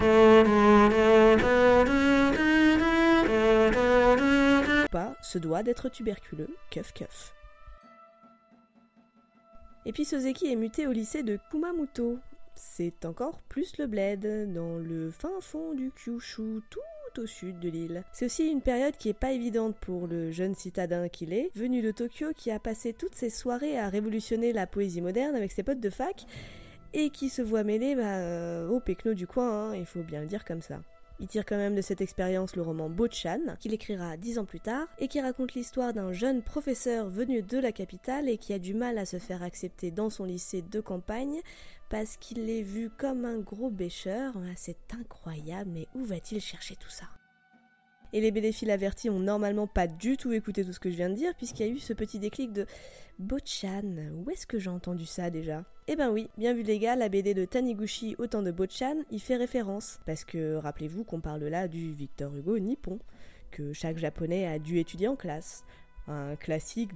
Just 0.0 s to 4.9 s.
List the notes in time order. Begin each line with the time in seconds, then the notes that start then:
0.00 A3
0.45 G#3
0.91 A3
1.42 B3
1.86 C#4
2.36 D#4
2.79 E4
3.26 A3
3.73 B3
4.18 C#4
4.66 D4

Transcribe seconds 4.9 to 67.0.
pas, se doit d'être tuberculeux, keuf keuf. Et puis Soseki est muté au lycée de Kumamoto. C'est encore plus le bled, dans le fin fond du Kyushu, tout au sud de l'île. C'est aussi une période qui est pas évidente pour le jeune citadin qu'il est, venu de Tokyo qui a passé toutes ses soirées à révolutionner la poésie moderne avec ses potes de fac et qui se voit mêler bah, euh, au pecno du coin, hein, il faut bien le dire comme ça. Il tire quand même de cette expérience le roman Bochan, qu'il écrira dix ans plus tard, et qui raconte l'histoire d'un jeune professeur venu de la capitale et qui a du mal à se faire accepter dans son lycée de campagne parce qu'il est vu comme un gros bêcheur. Ah, c'est incroyable, mais où va-t-il chercher tout ça? Et les bénéfices avertis ont normalement pas du tout écouté tout ce que je viens de dire, puisqu'il y a eu ce petit déclic de Bochan. Où est-ce que j'ai entendu ça déjà? Eh ben oui, bien vu les gars, la BD de Taniguchi au temps de Bochan y fait référence. Parce que rappelez-vous qu'on parle là du Victor Hugo nippon, que chaque japonais a dû étudier en classe. Un classique